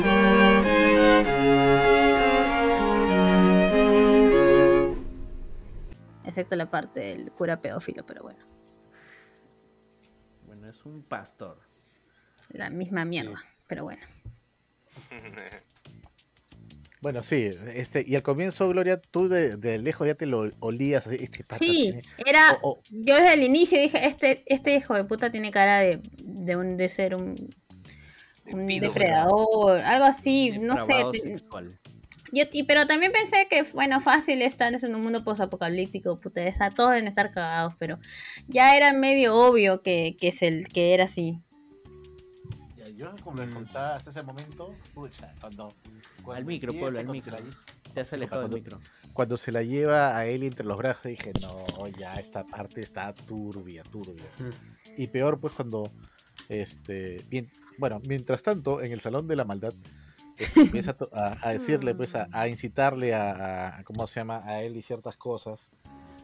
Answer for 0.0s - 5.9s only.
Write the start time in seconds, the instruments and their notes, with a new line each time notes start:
0.00 cello G3, viola A#3, violin C#5 G5
0.62 cello G#3, viola D#4, violin C5 G#5
0.95 violin F#5
1.23 cello C#3, viola C#4, violin G#4 F5
1.84 cello C#4
2.18 cello C4
2.46 cello A#3, violin A#4
2.77 cello G#3
3.08 cello F#3, violin D#5
3.68 cello G#3, viola C4, violin G#4
4.29 cello C#3, viola F4, violin C#5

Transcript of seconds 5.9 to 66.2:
Excepto la parte del cura pedófilo, pero Bueno, es un pastor. la misma mierda, pero bueno. Bueno, sí, este, y al comienzo, Gloria, tú de, de lejos ya te lo olías así, este pata Sí, tiene- era. Yo desde el inicio dije: Este, este hijo de puta tiene cara de, de, un, de ser un, De un pido, depredador, algo así, no sé. Te-. Yo, y, pero también pensé que, bueno, fácil estar en un mundo posapocalíptico, puta, está, todos deben estar cagados, pero ya era medio obvio que, que, es el, que era así. Ya, yo como les contaba hasta ese momento, pucha, cuando, cuando Al micro, Pablo, al micro. se la- Te has alejado del micro. Cuando se la lleva a él entre los brazos, dije, no, ya esta parte está turbia, turbia. Y peor, pues, cuando, este, bien, bueno, mientras tanto, en el Salón de la Maldad, este, empieza a, decirle, pues, a, a incitarle a, a- ¿cómo se llama? A él y ciertas cosas.